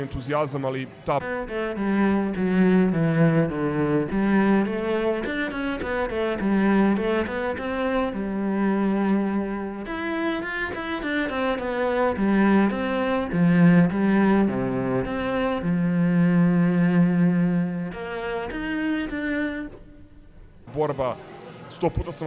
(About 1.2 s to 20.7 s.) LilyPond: \new Staff \with { instrumentName = "cello" } { \time 4/4 \tempo 4 = 104 b8 a8 g4 fis4 e4 | d4 g4 a4 d'8 cis'8 | b8 a8 g4 a8 b8 c'4 | g2. e'4 |
f'8 e'8 d'8 c'8 b4 g4 | c'4 f4 g4 c4 | c'4 f2.~ | f4 ais4 dis'4 d'4 | }